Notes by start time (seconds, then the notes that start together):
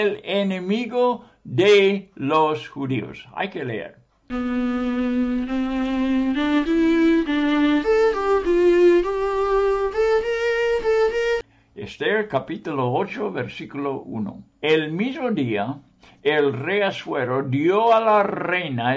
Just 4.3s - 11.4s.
4.30 B3
5.47 C4
6.35 D4
6.66 E4
7.26 D4
7.84 A4
8.13 G4
8.45 F4
9.03 G4
9.93 A4
10.22 A#4
10.82 A4
11.11 A#4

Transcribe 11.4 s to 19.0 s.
Esther capítulo 8 versículo 1. El mismo día, el rey Asuero dio a la reina